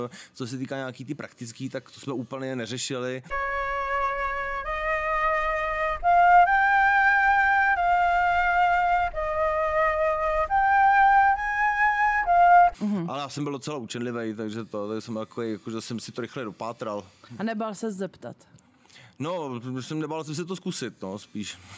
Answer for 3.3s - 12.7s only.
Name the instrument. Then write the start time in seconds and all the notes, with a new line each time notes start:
flute
3.30 C#5
4.64 D#5
6.02 F5
6.45 G5
7.76 F5
9.13 D#5
10.49 G5
11.35 G#5
12.25 F5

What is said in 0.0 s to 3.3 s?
Co se týká nějaký ty praktický, tak to jsme úplně neřešili.